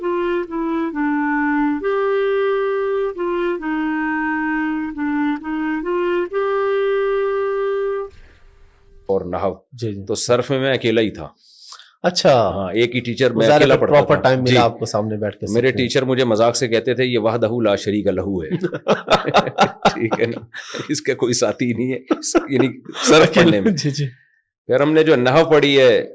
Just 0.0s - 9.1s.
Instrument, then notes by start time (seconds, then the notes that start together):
clarinet
0.00 F4
0.47 E4
0.91 D4
1.80 G4
3.15 F4
3.58 D#4
4.93 D4
5.41 D#4
5.82 F4
6.30 G4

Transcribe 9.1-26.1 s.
اور جی،, جی تو صرف میں میں اکیلا ہی تھا اچھا ہاں ایک ہی ٹیچر پروپر ٹائم ملا آپ کو سامنے بیٹھ کے میرے ٹیچر مجھے مذاق سے کہتے تھے یہ وحدہ لا شریک لہو ہے ٹھیک ہے نا اس کا کوئی ساتھی نہیں ہے یعنی سر پڑھنے میں جی جی پھر ہم نے جو نحو پڑھی ہے